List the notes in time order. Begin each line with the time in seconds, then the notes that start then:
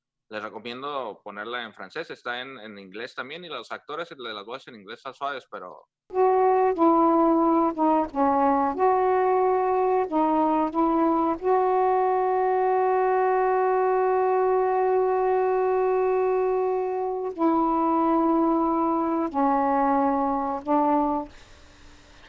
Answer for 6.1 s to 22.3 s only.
6.10 F#4
6.73 E4
7.73 D#4
8.10 C#4
8.74 F#4
10.07 D#4
10.70 E4
11.39 F#4
17.32 E4
19.29 C#4
20.62 D4